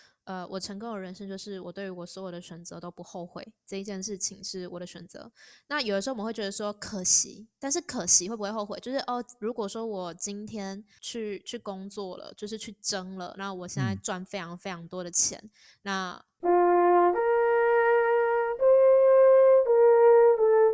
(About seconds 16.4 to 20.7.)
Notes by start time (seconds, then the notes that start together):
16.43 F4
17.14 A#4
18.59 C5
19.66 A#4
20.37 A4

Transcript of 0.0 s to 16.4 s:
呃，我成功的人生就是我对于我所有的选择都不后悔，这一件事情是我的选择。那有的时候我们会觉得说可惜，但是可惜会不会后悔？就是哦，如果说我今天去去工作了，就是去争了，那我现在赚非常非常多的钱，嗯、那